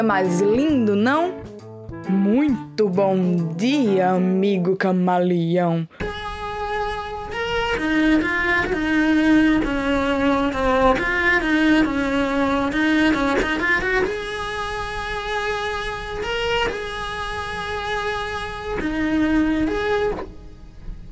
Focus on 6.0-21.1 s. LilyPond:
\new Staff \with { instrumentName = "cello" } { \time 4/4 \tempo 4 = 136 gis'2. ais'4 | dis'4 f'4 fis'16 dis'4.~ dis'16~ | dis'16 cis'2 c'4 f'8.~ | f'16 dis'4 cis'2 dis'8.~ |
dis'16 cis'8 dis'8 f'8 fis'8 gis'4.~ gis'16~ | gis'2.~ gis'16 ais'8.~ | ais'16 gis'2.~ gis'8.~ | gis'4 dis'2 gis'4 | }